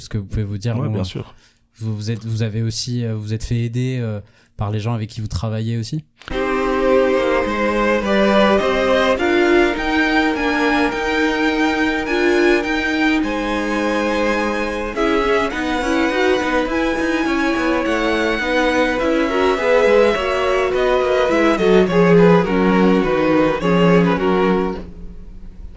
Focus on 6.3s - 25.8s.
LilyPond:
<<
  \new Staff \with { instrumentName = "violin" } { \time 4/4 \tempo 4 = 104 c''2. d''4 | dis''4 f''4 g''4 gis''4 | g''2 gis''4 g''4 | gis''2. e''4 |
fis''2 gis''2 | fis''2 e''2~ | e''4 dis''4 e''8 dis''8 cis''8 b'8 | ais'4 b'4 cis''8. b'16 ais'4 | }
  \new Staff \with { instrumentName = "violin" } { \time 4/4 g'2 c''4 b'4 | c''4 ais'2.~ | ais'1 | c''2. gis'4 |
b'2. cis''4~ | cis''4 b'4. ais'8 b'4 | cis''4 b'4. a'8 gis'4 | fis'2 gis'4 fis'4 | }
  \new Staff \with { instrumentName = "viola" } { \time 4/4 dis'2. g'4~ | g'4 f'4 dis'4 d'4 | dis'2 f'4 dis'4~ | dis'2. e'8 cis'8 |
dis'8 e'8 fis'8 dis'8 e'2~ | e'4 dis'4 e'8 fis'8 gis'4 | fis'2 e'8 fis'8 gis'4 | cis'4 dis'4 cis'2 | }
  \new Staff \with { instrumentName = "cello" } { \time 4/4 c'4. ais8 gis4 g4 | c'4 d'4 dis'4 ais4 | dis'2 d'4 dis'4 | gis2. cis'4 |
b8 cis'8 dis'8 b8 e'8 dis'8 cis'8 b8 | a4 b4 cis'4 b8 gis8 | ais4 b8 ais8 gis8 fis8 f4 | fis4 dis4 f4 fis4 | }
>>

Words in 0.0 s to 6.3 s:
Parce que vous pouvez vous dire Ouais, bon, bien sûr. Vous, vous êtes vous avez aussi euh, vous êtes fait aider euh, par les gens avec qui vous travaillez aussi?